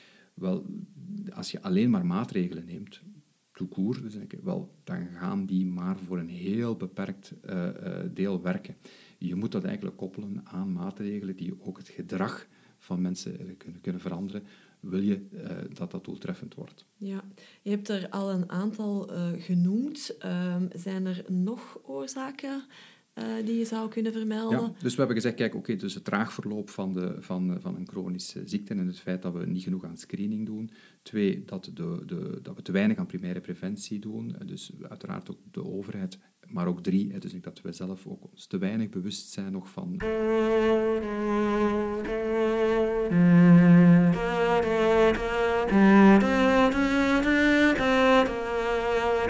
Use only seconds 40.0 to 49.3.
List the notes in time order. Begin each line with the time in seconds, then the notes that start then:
40.00 A3
41.01 G#3
42.06 A3
43.10 F3
44.13 A#3
44.63 A3
45.15 A#3
45.70 G3
46.21 C4
46.72 C#4
47.23 D4
47.78 C4
48.26 A#3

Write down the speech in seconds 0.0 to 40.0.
wel, als je alleen maar maatregelen neemt, toekoer, dus wel, dan gaan die maar voor een heel beperkt uh, uh, deel werken. Je moet dat eigenlijk koppelen aan maatregelen die ook het gedrag van mensen kunnen, kunnen veranderen, wil je dat dat doeltreffend wordt. Ja, je hebt er al een aantal genoemd. Ehm, zijn er nog oorzaken uh, die je zou kunnen vermelden. Dus we hebben gezegd, kijk, oké, dus het traag verloop van, de, van, van een chronische ziekte en het feit dat we niet genoeg aan screening doen. Twee, dat, de, de, dat we te weinig aan primaire preventie doen. Dus uiteraard ook de overheid. Maar ook drie, dus dat we zelf ook ons te weinig bewust zijn nog van,